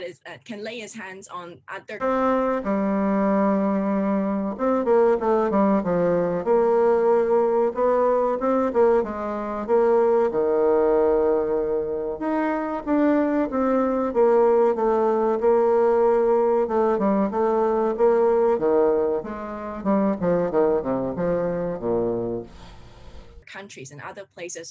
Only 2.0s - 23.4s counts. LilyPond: \new Staff \with { instrumentName = "bassoon" } { \time 4/4 \tempo 4 = 94 c'4 g2. | c'8 ais8 a8 g8 f4 ais4~ | ais4 b4 c'8 ais8 gis4 | ais4 dis2. |
dis'4 d'4 c'4 ais4 | a4 ais2 a8 g8 | a4 ais4 dis4 gis4 | g8 f8 dis8 c8 f4 ais,4 | }